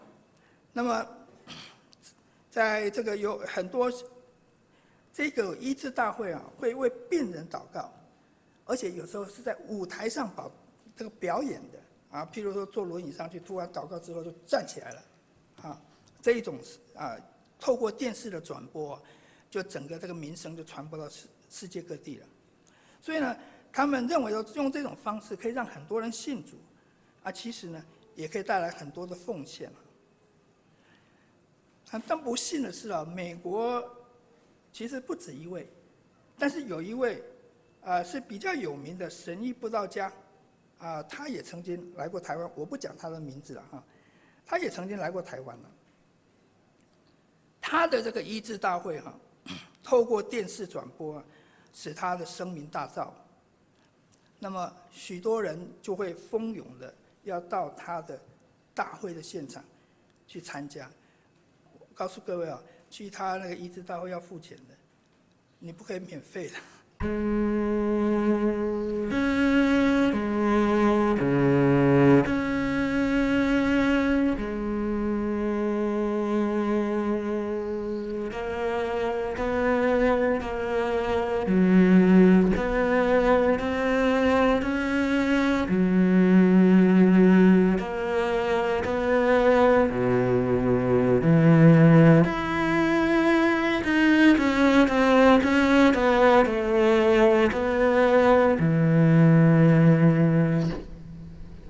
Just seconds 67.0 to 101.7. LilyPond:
\new Staff \with { instrumentName = "cello" } { \time 4/4 \tempo 4 = 57 gis2 cis'4 gis4 | cis4 cis'2 gis4~ | gis2~ gis8. ais4 b16~ | b8. ais4 fis4 b4 c'16~ |
c'8. cis'4 fis2 ais16~ | ais8. b4 b,4~ b,16 e4 | e'4. dis'8 cis'8 c'8 cis'8 b8 | a4 b4 e2 | }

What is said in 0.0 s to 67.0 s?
那么，在这个有很多这个医治大会啊，会为病人祷告，而且有时候是在舞台上保这个表演的啊，譬如说坐轮椅上去，突然祷告之后就站起来了，啊，这一种啊，透过电视的转播，就整个这个名声就传播到世世界各地了。所以呢，他们认为说用这种方式可以让很多人信主，啊，其实呢，也可以带来很多的奉献。啊，但不幸的是啊，美国其实不止一位，但是有一位啊是比较有名的神医布道家，啊，他也曾经来过台湾，我不讲他的名字了哈，他也曾经来过台湾了。他的这个医治大会哈，透过电视转播，使他的声名大噪，那么许多人就会蜂拥的要到他的大会的现场去参加。告诉各位啊，去他那个医治大会要付钱的，你不可以免费的，